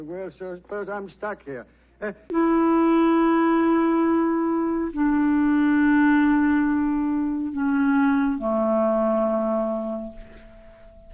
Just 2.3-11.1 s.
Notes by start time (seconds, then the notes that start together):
2.30 E4
4.92 D4
7.52 C#4
8.38 A3